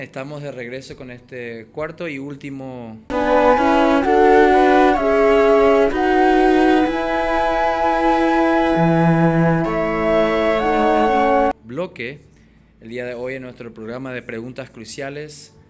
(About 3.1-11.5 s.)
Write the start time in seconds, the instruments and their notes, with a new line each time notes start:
3.10 cello B3, horn D4, viola B4, flute G#5
3.55 cello C#4, horn E4
4.01 cello D4, horn F#4, viola A4, flute F#5
4.52 viola B4
4.93 cello C#4, horn G#4, viola C#5, flute E5
5.90 cello D#4, horn F#4, viola B4, flute F#5
6.82 horn E4, cello E4, flute G#5
8.76 cello E3
9.64 cello A3, viola C#5, flute E5
10.59 horn D#4, flute F#5
11.06 horn C#4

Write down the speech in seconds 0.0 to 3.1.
estamos de regreso con este cuarto y último